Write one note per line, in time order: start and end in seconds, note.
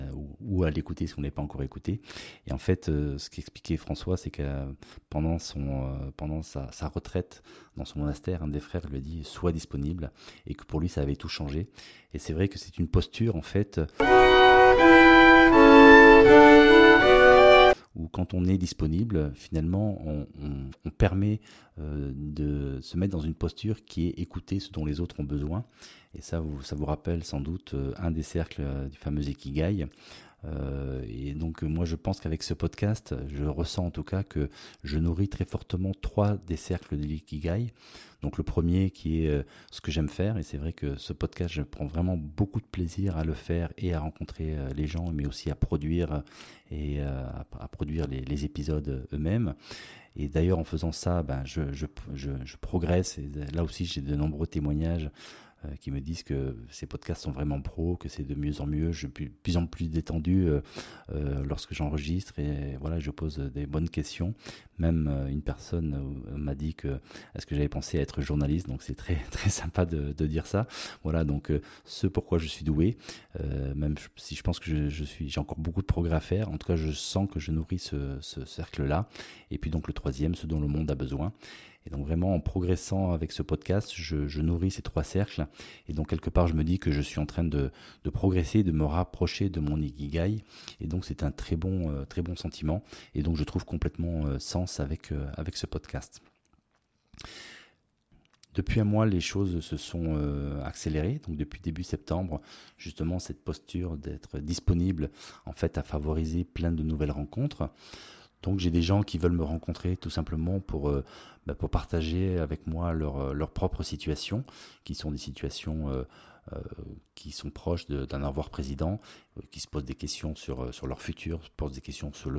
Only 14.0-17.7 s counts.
14.00 14.77 D#4
14.00 14.75 F#4
14.00 15.52 B4
14.00 14.74 F#5
14.75 16.23 E4
14.75 15.51 E4
14.75 15.51 G5
15.51 16.25 C#4
15.51 17.00 A4
15.51 16.24 A5
16.24 16.63 D4
16.24 17.01 D4
16.24 17.35 F#5
16.65 17.00 E4
17.00 17.73 B3
17.00 17.73 F#4
17.00 17.73 D5
17.35 17.73 G5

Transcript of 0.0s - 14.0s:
ou, à l'écouter si vous n'avez pas encore écouté. Et en fait, ce qu'expliquait François, c'est que pendant son pendant sa, sa, retraite dans son monastère, un des frères lui a dit sois disponible et que pour lui ça avait tout changé. Et c'est vrai que c'est une posture en fait